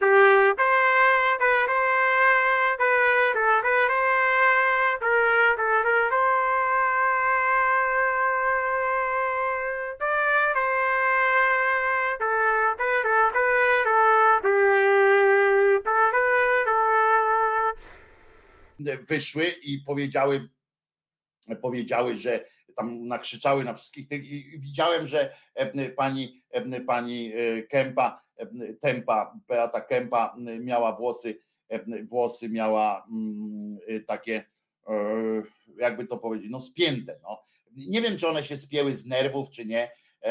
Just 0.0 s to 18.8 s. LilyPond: \new Staff \with { instrumentName = "trumpet" } { \time 4/4 \tempo 4 = 108 g'4 c''4. b'8 c''4~ | c''4 b'4 a'8 b'8 c''4~ | c''4 ais'4 a'8 ais'8 c''4~ | c''1~ |
c''2 d''4 c''4~ | c''2 a'4 b'8 a'8 | b'4 a'4 g'2~ | g'8 a'8 b'4 a'2 | }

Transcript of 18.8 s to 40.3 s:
wyszły i powiedziały, powiedziały, że tam nakrzyczały na wszystkich tych i widziałem, że pani, pani Kępa, Tempa, Beata Kępa miała włosy, włosy miała takie, jakby to powiedzieć, no spięte. No. Nie wiem, czy one się spięły z nerwów, czy nie,